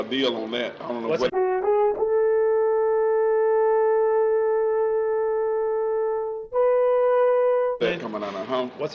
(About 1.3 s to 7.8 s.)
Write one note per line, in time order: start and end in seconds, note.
1.32 1.62 F#4
1.62 1.95 G#4
1.97 6.52 A4
6.52 7.80 B4